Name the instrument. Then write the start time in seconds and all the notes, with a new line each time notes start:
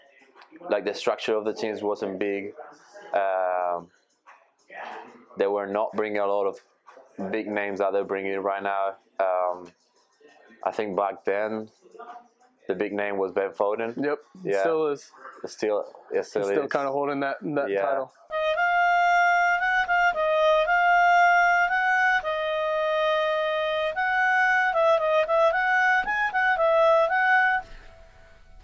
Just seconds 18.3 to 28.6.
clarinet
18.30 D#5
18.55 F5
19.59 F#5
19.87 F5
20.14 D#5
20.66 F5
21.69 F#5
22.23 D#5
23.94 F#5
24.73 E5
24.98 D#5
25.27 E5
25.51 F#5
26.04 G#5
26.32 F#5
26.57 E5
27.08 F#5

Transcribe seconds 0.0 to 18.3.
like the structure of the teams wasn't big. Um, they were not bringing a lot of big names that they're bringing right now. Um, I think back then, the big name was Ben Foden. Yep. Yeah. Still is. It's still, it still, Still kind of holding that that Yeah. title.